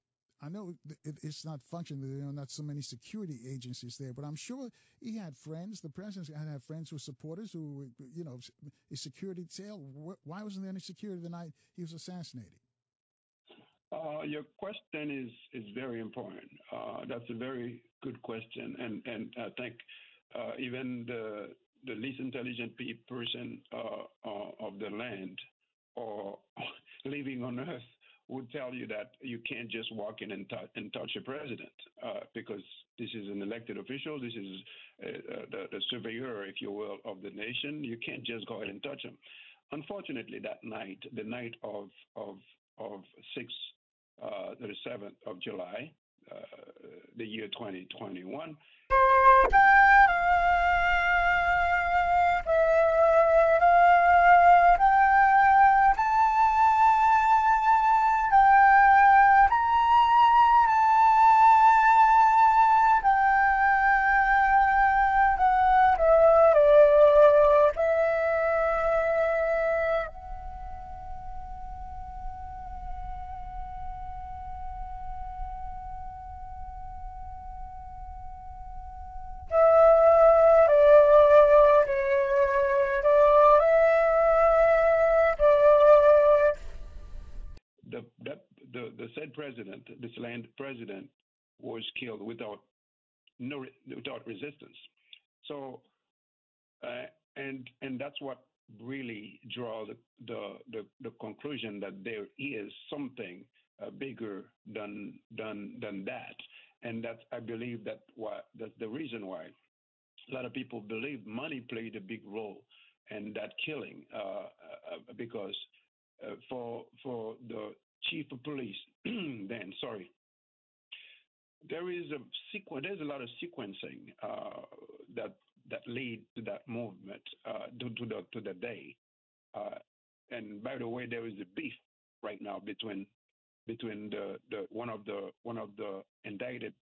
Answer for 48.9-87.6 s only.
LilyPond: \new Staff \with { instrumentName = "flute" } { \time 4/4 \tempo 4 = 51 c''8 g''8 f''2 e''4 | f''4 g''4 a''2 | g''4 ais''4 a''2 | g''2 fis''8 e''8 d''4 |
e''2 fis''2~ | fis''1~ | fis''2 e''4 d''4 | cis''4 d''8 e''4. d''4 | }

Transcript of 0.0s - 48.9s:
I know it's not functioning. There are not so many security agencies there, but I'm sure he had friends. The president had had friends who were supporters who, you know, his security detail. Why wasn't there any security the night he was assassinated? Uh, your question is is very important. Uh, that's a very good question, and and I think uh, even the the least intelligent person uh, uh, of the land or living on Earth would tell you that you can't just walk in and, t- and touch a president uh, because this is an elected official. This is uh, uh, the, the, surveyor, if you will, of the nation. You can't just go ahead and touch him. unfortunately, that night, the night of of of six, uh, the seventh of July, uh, the year 2021,